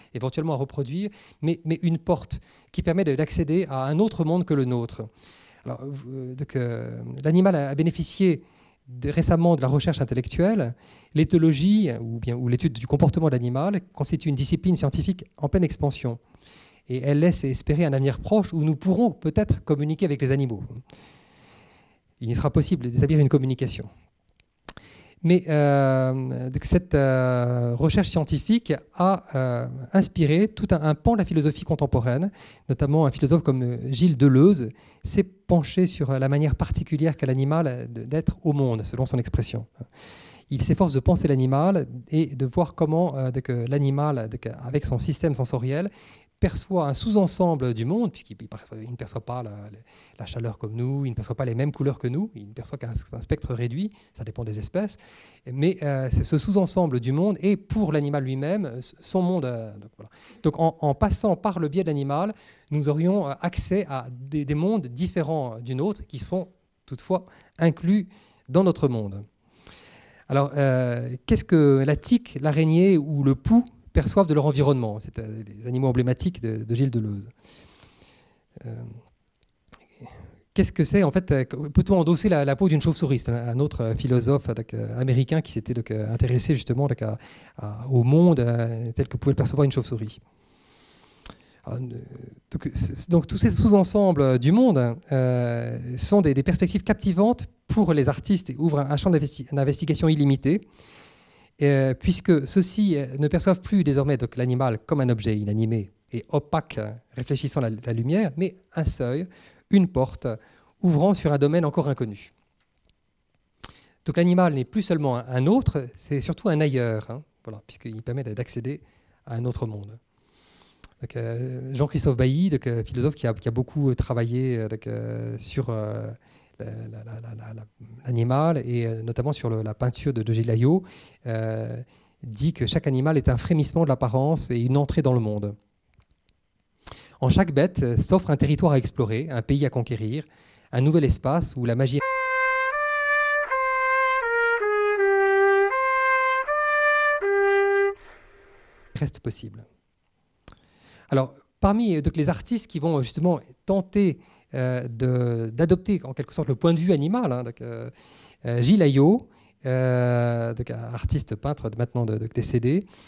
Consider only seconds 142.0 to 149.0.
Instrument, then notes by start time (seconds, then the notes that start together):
trumpet
142.00 C5
142.71 D5
143.50 C5
144.22 A#4
144.60 G#4
144.97 G4
145.70 C5
146.47 D5
147.21 G4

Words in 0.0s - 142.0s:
éventuellement à reproduire, mais une porte qui permet d'accéder à un autre monde que le nôtre. L'animal a bénéficié récemment de la recherche intellectuelle, l'éthologie ou bien ou l'étude du comportement de l'animal constitue une discipline scientifique en pleine expansion et elle laisse espérer un avenir proche où nous pourrons peut-être communiquer avec les animaux. Il sera possible d'établir une communication. Mais euh, cette euh, recherche scientifique a euh, inspiré tout un, pan de la philosophie contemporaine, notamment un philosophe comme Gilles Deleuze s'est penché sur la manière particulière qu'a l'animal d'être au monde, selon son expression. Il s'efforce de penser l'animal et de voir comment l'animal, avec son système sensoriel, perçoit un sous-ensemble du monde, puisqu'il ne perçoit pas la, chaleur comme nous, il ne perçoit pas les mêmes couleurs que nous, il ne perçoit qu'un spectre réduit, ça dépend des espèces, mais euh, ce sous-ensemble du monde est pour l'animal lui-même son monde. Euh, donc, en, passant par le biais de l'animal, nous aurions euh, accès à des, des mondes différents du nôtre qui sont toutefois inclus dans notre monde. Alors, qu'est-ce que la tique, l'araignée ou le pou perçoivent de leur environnement C'est les animaux emblématiques de, Gilles Deleuze. Qu'est-ce que c'est en fait Peut-on endosser la, peau d'une chauve-souris? C'est un, autre philosophe américain qui s'était intéressé justement au monde tel que pouvait le percevoir une chauve-souris. Euh, donc, tous ces sous-ensembles du monde euh, sont des, perspectives captivantes pour les artistes et ouvrent un champ d'investigation illimité, euh, puisque ceux-ci ne perçoivent plus désormais l'animal comme un objet inanimé et opaque réfléchissant la, lumière, mais un seuil, une porte ouvrant sur un domaine encore inconnu. Donc l'animal n'est plus seulement un, autre, c'est surtout un ailleurs, hein, voilà, puisqu'il permet d'accéder à un autre monde. Euh, Jean-Christophe Bailly, euh, philosophe qui a, beaucoup euh, travaillé sur l'animal et notamment sur la peinture de, de Gilles dit que chaque animal est un frémissement de l'apparence et une entrée dans le monde. En chaque bête s'offre un territoire à explorer, un pays à conquérir, un nouvel espace où la magie